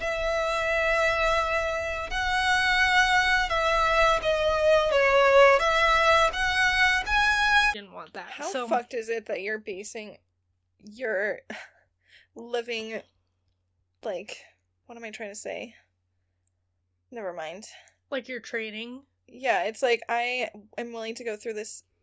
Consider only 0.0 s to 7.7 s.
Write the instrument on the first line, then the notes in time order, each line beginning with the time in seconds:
violin
0.00 E5
2.10 F#5
3.49 E5
4.22 D#5
4.91 C#5
5.59 E5
6.32 F#5
7.06 G#5